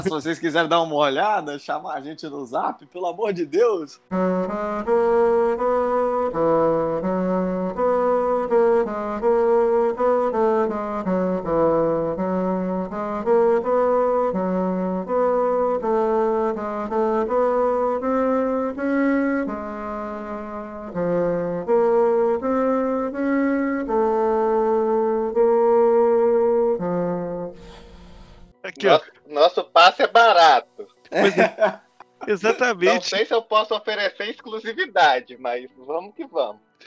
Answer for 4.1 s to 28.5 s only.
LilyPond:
\new Staff \with { instrumentName = "bassoon" } { \time 4/4 \tempo 4 = 82 fis8 gis8 ais4 b4 e4 | fis4 b4 ais8 gis8 ais4 | b8 a8 gis8 fis8 e4 fis4 | gis8 ais8 b4 fis4 b4 |
a4 gis8 a8 b4 c'4 | cis'4 gis2 f4 | ais4 c'4 cis'4 a4~ | a4 ais2 f4 | }